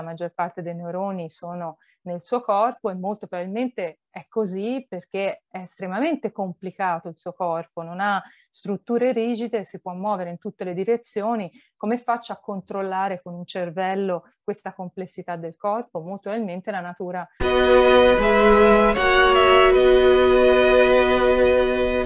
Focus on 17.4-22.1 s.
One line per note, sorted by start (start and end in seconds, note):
17.40 18.17 B3
17.40 18.15 F#4
17.40 18.94 B4
17.40 18.20 D#5
18.18 18.96 G#3
18.18 18.96 G#4
18.18 18.95 E5
18.94 19.75 A#3
18.94 22.06 F#4
18.94 19.71 C#5
18.94 19.34 F#5
19.34 19.73 E5
19.71 22.06 B3
19.71 22.05 B4
19.71 22.06 D#5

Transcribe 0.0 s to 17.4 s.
la maggior parte dei neuroni sono nel suo corpo e molto probabilmente è così perché è estremamente complicato il suo corpo, non ha strutture rigide, si può muovere in tutte le direzioni. Come faccio a controllare con un cervello questa complessità del corpo? Molto probabilmente la natura